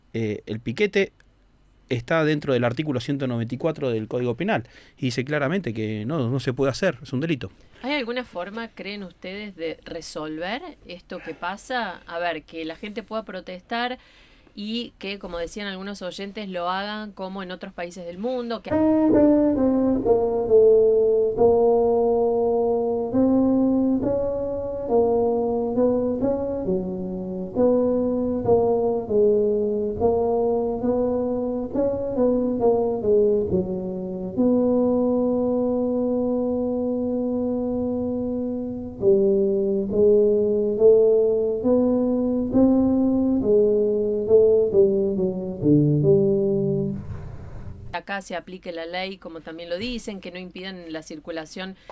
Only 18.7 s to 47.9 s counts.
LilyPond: \new Staff \with { instrumentName = "tuba" } { \time 4/4 \tempo 4 = 68 dis'8 d'8 c'8 ais8 a4 ais4~ | ais4 c'4 cis'4 ais4 | b8 cis'8 fis4 b4 ais8. gis16~ | gis8. ais4 b4 cis'8 b8 ais16~ |
ais16 gis8 fis4 b2~ b16~ | b2. g4 | gis4 a4 b4 c'4 | gis4 a8 g8 fis8 d8 g4 | }